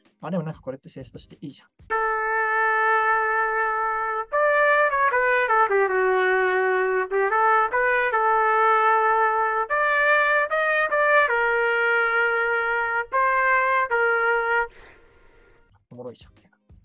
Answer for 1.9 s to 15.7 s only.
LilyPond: \new Staff \with { instrumentName = "trumpet" } { \time 4/4 \tempo 4 = 150 a'1~ | a'2 d''4. cis''8 | b'4 a'8 g'8 fis'2~ | fis'4 g'8 a'4 b'4 a'8~ |
a'2.~ a'8 d''8~ | d''4. dis''4 d''4 ais'8~ | ais'1 | c''2 ais'2 | }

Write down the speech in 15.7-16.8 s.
おもろいじゃん。みたいな